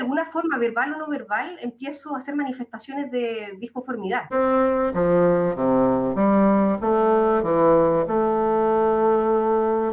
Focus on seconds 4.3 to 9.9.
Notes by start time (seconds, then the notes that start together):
4.30 C4
4.94 F3
5.55 C3
6.15 G3
6.81 A3
7.42 E3
8.07 A3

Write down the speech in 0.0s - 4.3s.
alguna forma, verbal o no verbal, empiezo a hacer manifestaciones de disconformidad.